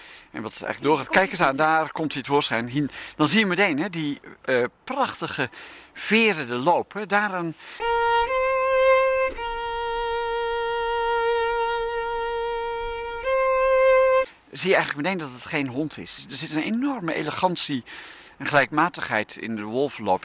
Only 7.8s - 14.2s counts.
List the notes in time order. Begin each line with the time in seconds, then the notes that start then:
7.80 A#4
8.27 C5
9.36 A#4
13.23 C5